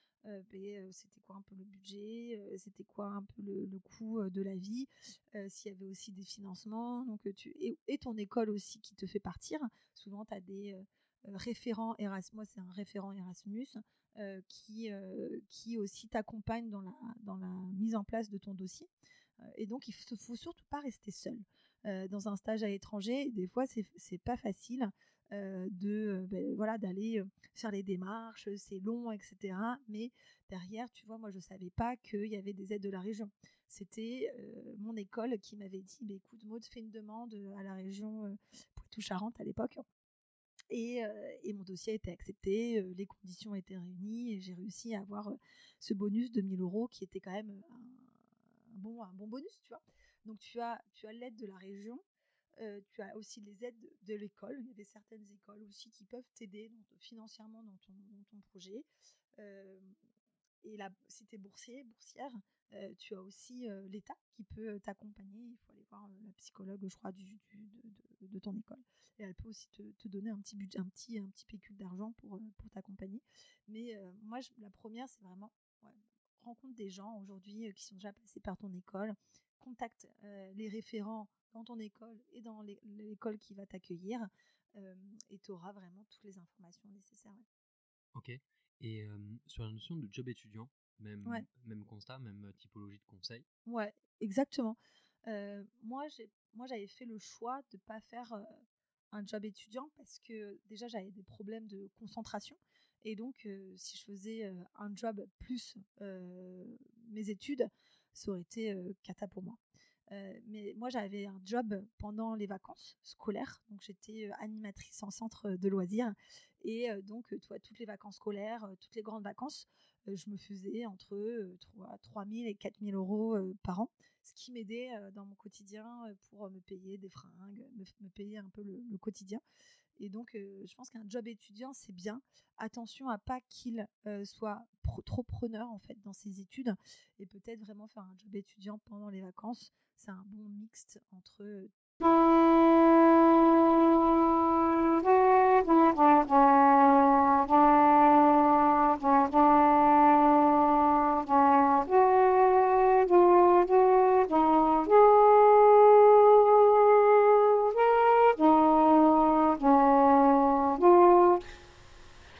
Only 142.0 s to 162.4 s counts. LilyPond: \new Staff \with { instrumentName = "saxophone" } { \time 4/4 \tempo 4 = 99 e'1~ | e'4 fis'4 e'8 d'8 cis'4~ | cis'4 d'2~ d'8 cis'8 | d'2.~ d'16 cis'8.~ |
cis'16 fis'2 f'4 fis'8.~ | fis'16 dis'4 gis'2~ gis'8.~ | gis'2 ais'4 dis'4~ | dis'4 cis'2 f'4 | }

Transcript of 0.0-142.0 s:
ben, c'était quoi un peu le budget, c'était quoi un peu le, coût de la vie, s'il y avait aussi des financements. Donc, tu, et, ton école aussi qui te fait partir. Souvent, tu as des référents Erasmus, c'est un référent Erasmus qui, qui aussi t'accompagne dans la, dans la mise en place de ton dossier. Et donc, il ne faut, surtout pas rester seul. dans un stage à l'étranger, des fois, c'est pas facile de ben, voilà d'aller faire les démarches, c'est long, etc. Mais derrière, tu vois, moi, je savais pas qu'il y avait des aides de la région. C'était mon école qui m'avait dit, bah, écoute, Maud, fais une demande à la région Poitou-Charentes à l'époque. Et, et, mon dossier a été accepté, les conditions étaient réunies et j'ai réussi à avoir ce bonus de 1000 euros qui était quand même un, bon, un bon bonus, tu vois. Donc tu as, tu as l'aide de la région, euh, tu as aussi les aides de l'école. Il y avait certaines écoles aussi qui peuvent t'aider financièrement dans ton, projet. Euh, et là, si tu es boursier, boursière, euh, tu as aussi l'État qui peut t'accompagner. Il faut aller voir la psychologue, je crois, du, de, de, ton école. Et elle peut aussi te, te, donner un petit budget, un petit, un petit pécule d'argent pour, pour t'accompagner. Mais moi, la première, c'est vraiment rencontre des gens aujourd'hui qui sont déjà passés par ton école, contacte les référents dans ton école et dans l'école qui va t'accueillir et tu auras vraiment toutes les informations nécessaires. Ok. Et sur la notion de job étudiant, même, même constat, même typologie de conseil Ouais, exactement. moi, j'avais fait le choix de ne pas faire un job étudiant parce que déjà j'avais des problèmes de concentration et donc si je faisais un job plus mes études ça aurait été cata pour moi mais moi, j'avais un job pendant les vacances scolaires. Donc, j'étais animatrice en centre de loisirs. Et donc, toi, toutes les vacances scolaires, toutes les grandes vacances, je me faisais entre 3, 3 000 et 4 000 euros par an. Ce qui m'aidait dans mon quotidien pour me payer des fringues, me, payer un peu le quotidien. Et donc, je pense qu'un job étudiant, c'est bien. Attention à pas qu'il soit trop preneur en fait dans ses études et peut-être vraiment faire un job étudiant pendant les vacances. C'est un bon mixte entre